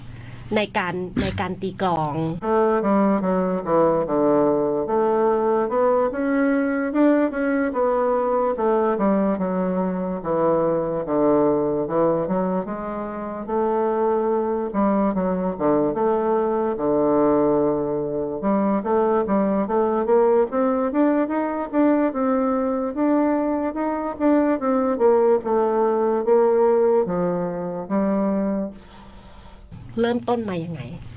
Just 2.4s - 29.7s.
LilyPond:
\new Staff \with { instrumentName = "bassoon" } { \time 4/4 \tempo 4 = 73 a8 g8 fis8 e8 d4 a4 | b8 cis'4 d'8 cis'8 b4 a8 | g8 fis4 e4 d4 e8 | fis8 gis4 a4. g8 fis8 |
d8 a4 d2 g8 | a8 g8 a8 ais8 c'8 d'8 dis'8 d'8 | c'4 d'4 dis'8 d'8 c'8 ais8 | a4 ais4 f4 g4 | }